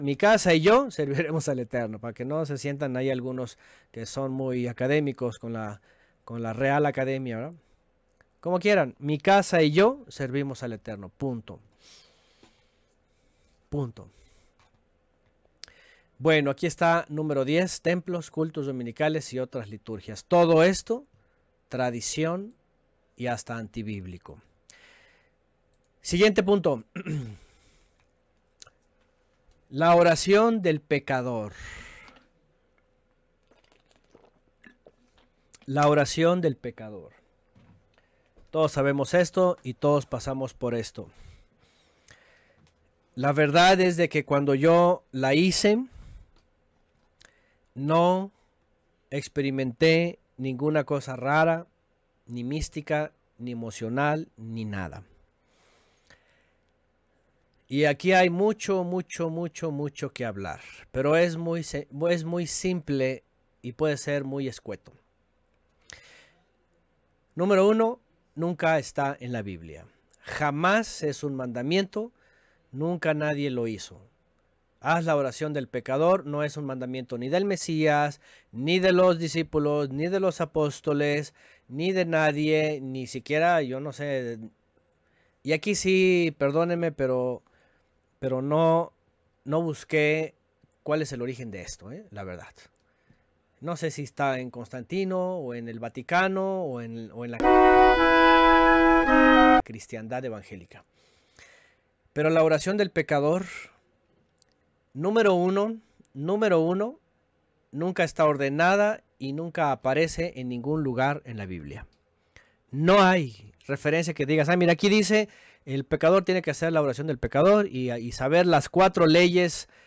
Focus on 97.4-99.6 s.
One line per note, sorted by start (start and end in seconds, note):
97.40 97.96 D#4
97.40 97.95 F#4
97.40 99.06 B4
97.40 97.95 F#5
97.95 99.05 E4
97.95 99.34 G#5
99.05 99.60 C4
99.05 99.60 D#4
99.05 99.60 D#5
99.34 99.60 F#5